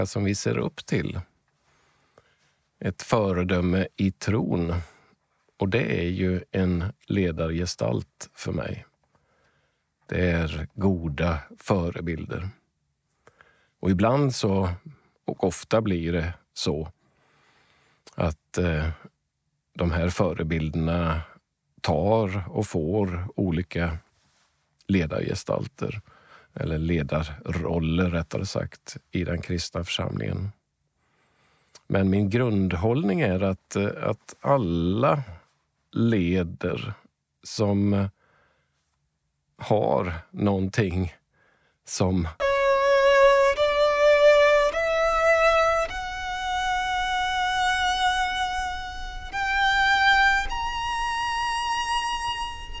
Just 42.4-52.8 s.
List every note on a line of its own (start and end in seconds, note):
42.40 43.55 C#5
43.56 44.71 D5
44.72 45.88 E5
45.89 49.31 F#5
49.31 50.47 G5
50.49 52.80 A#5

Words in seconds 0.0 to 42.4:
som vi ser upp till. Ett föredöme i tron. Och det är ju en ledargestalt för mig. Det är goda förebilder. Och ibland så, och ofta blir det så, att eh, de här förebilderna tar och får olika ledargestalter eller ledarroller rättare sagt i den kristna församlingen. Men min grundhållning är att, eh, att alla leder som har någonting som